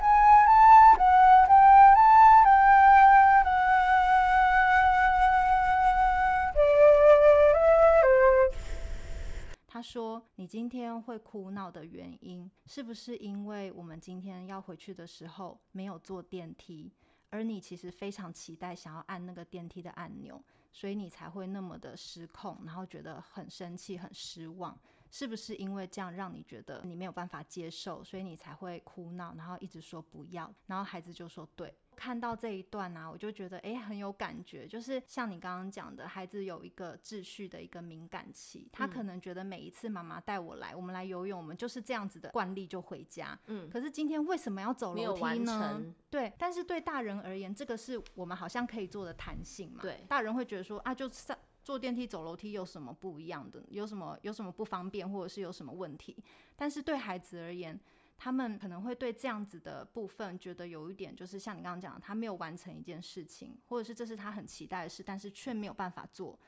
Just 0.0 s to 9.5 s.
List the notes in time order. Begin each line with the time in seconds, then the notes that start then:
0.00 G#5
0.46 A5
0.97 F#5
1.47 G5
1.95 A5
2.44 G5
3.43 F#5
6.54 D5
7.53 E5
8.02 C5